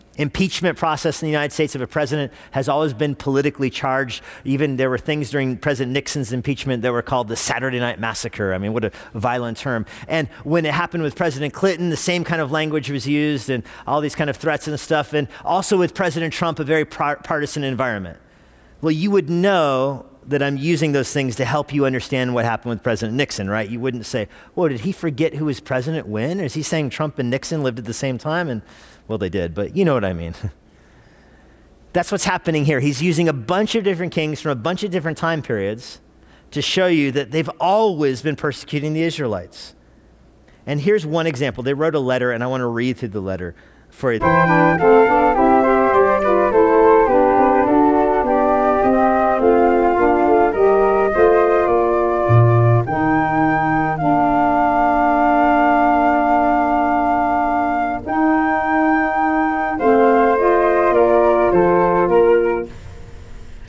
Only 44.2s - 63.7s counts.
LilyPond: <<
  \new Staff \with { instrumentName = "flute" } { \time 4/4 \tempo 4 = 104 g''4 f''4 e''4 d''4 | c''4 b'4 a'4 d''4 | dis''4 f''2 dis''4~ | dis''4 d''2 g''4~ |
g''4 f''2.~ | f''1 | g''2. f''4 | dis''4 d''4 c''4 ais'4 | }
  \new Staff \with { instrumentName = "flute" } { \time 4/4 c''8 b'8 a'4 g'8 c''4 b'8 | a'4 g'4 fis'4 g'4~ | g'4 f'2 ais'4 | c''4 ais'2.~ |
ais'1~ | ais'1~ | ais'2. c''4~ | c''4 ais'4 a'4 ais'4 | }
  \new Staff \with { instrumentName = "saxophone" } { \time 4/4 e'8 d'8 c'8 d'8 e'8 g'4 f'8 | e'4 d'2. | c'2 d'4 g'4 | f'2. dis'4~ |
dis'4 d'2.~ | d'1 | dis'2. c'4 | f'1 | }
  \new Staff \with { instrumentName = "tuba" } { \time 4/4 e4 a8 b8 c'4 g4 | a4 b8 c'8 d'4 b4 | c'4 a4 ais8 a8 g4 | a4 ais4 ais,4 dis4~ |
dis4 ais2.~ | ais1 | dis'2. a4~ | a4 ais4 f4 ais4 | }
>>